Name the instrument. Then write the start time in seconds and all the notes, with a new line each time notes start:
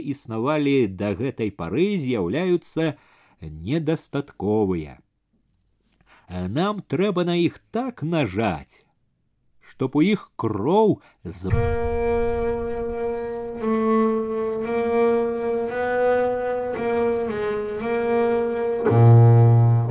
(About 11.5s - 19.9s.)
double bass
11.50 A#3
13.61 A3
14.65 A#3
15.70 B3
16.76 A#3
17.28 G#3
17.81 A#3
18.88 A#2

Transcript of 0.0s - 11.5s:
існавалі да гэтай пары з'яўляюцца недастатковыя нам трэба на іх так нажаць, чтоб у іх кроў з